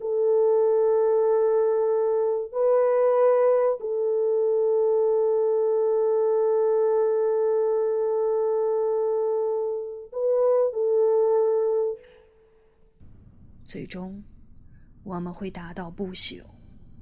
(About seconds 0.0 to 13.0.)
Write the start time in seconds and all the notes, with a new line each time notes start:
0.00 A4
2.52 B4
3.80 A4
10.12 B4
10.72 A4